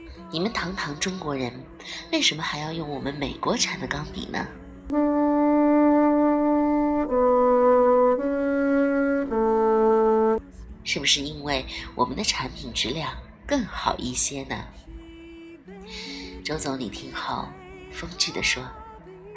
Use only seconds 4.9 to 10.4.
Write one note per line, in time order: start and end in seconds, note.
4.90 7.07 D4
7.07 8.16 B3
8.16 9.25 C#4
9.29 10.38 A3